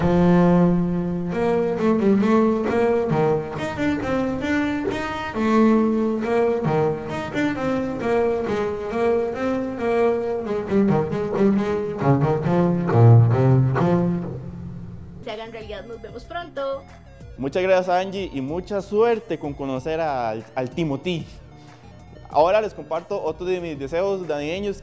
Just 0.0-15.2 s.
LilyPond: \new Staff \with { instrumentName = "double bass" } { \time 4/4 \tempo 4 = 135 f2. ais4 | a8 g8 a4 ais4 dis4 | dis'8 d'8 c'4 d'4 dis'4 | a2 ais4 dis4 |
dis'8 d'8 c'4 ais4 gis4 | ais4 c'4 ais4. gis8 | g8 dis8 gis8 g8 gis4 cis8 dis8 | f4 ais,4 c4 f4 | }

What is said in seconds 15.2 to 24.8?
se hagan realidad. Nos vemos pronto. Muchas gracias Angie y mucha suerte con conocer al, al Timothy. Ahora les comparto otro de mis deseos navideños